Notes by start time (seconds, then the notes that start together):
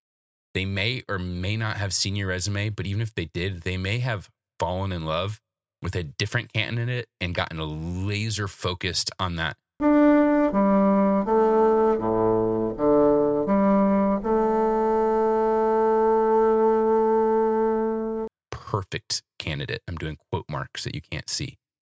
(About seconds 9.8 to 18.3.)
9.80 D4
10.52 G3
11.24 A3
11.98 A2
12.77 D3
13.45 G3
14.22 A3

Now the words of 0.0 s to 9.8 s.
They may or may not have seen your resume, but even if they did, they may have fallen in love with a different candidate and gotten laser focused on that